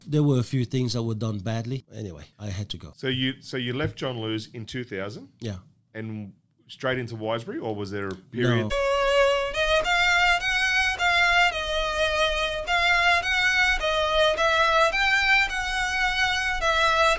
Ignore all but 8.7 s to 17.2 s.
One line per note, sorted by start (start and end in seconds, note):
8.70 9.53 C#5
9.53 9.82 D#5
9.84 10.40 F5
10.40 10.96 F#5
10.98 11.51 F5
11.51 12.65 D#5
12.67 13.22 F5
13.22 13.78 F#5
13.79 14.36 D#5
14.37 14.92 E5
14.92 15.48 G5
15.49 16.60 F#5
16.60 17.17 E5